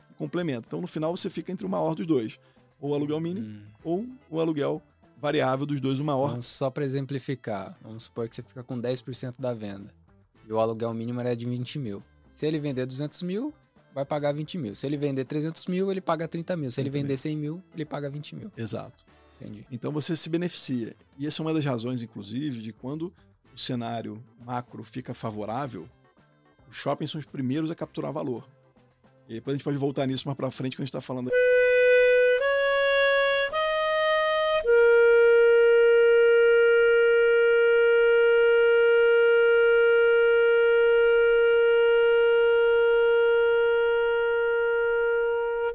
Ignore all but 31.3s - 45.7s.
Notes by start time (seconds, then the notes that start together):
31.30 B4
32.40 C#5
33.51 D#5
34.63 A#4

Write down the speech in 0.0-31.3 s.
complementa. Então no final você fica entre o maior dos dois, ou o aluguel mínimo hum. ou o aluguel variável dos dois, o maior. Então, só para exemplificar, vamos supor que você fica com 10% da venda e o aluguel mínimo era de 20 mil. Se ele vender 200 mil, vai pagar 20 mil. Se ele vender 300 mil, ele paga 30 mil. Se ele vender 100 mil, ele paga 20 mil. Exato. Entendi. Então você se beneficia. E essa é uma das razões, inclusive, de quando o cenário macro fica favorável, os shoppings são os primeiros a capturar valor. E depois a gente pode voltar nisso mais para frente, quando a gente está falando